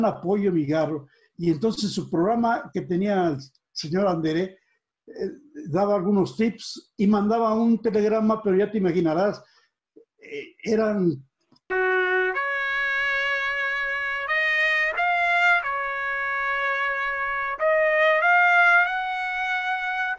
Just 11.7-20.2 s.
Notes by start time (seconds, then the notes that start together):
11.70 F#4
12.33 C#5
14.27 D#5
14.96 F5
15.63 C#5
17.59 D#5
18.21 F5
18.85 F#5